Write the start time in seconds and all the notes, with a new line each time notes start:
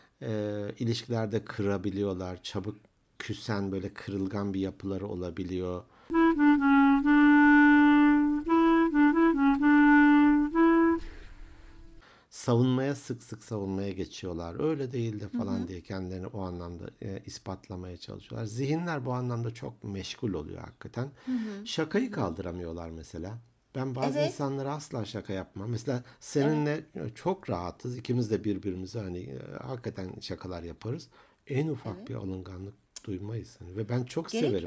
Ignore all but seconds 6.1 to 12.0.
6.10 E4
6.34 D4
6.57 C#4
7.02 D4
8.46 E4
8.90 D4
9.12 E4
9.33 C#4
9.58 D4
10.51 E4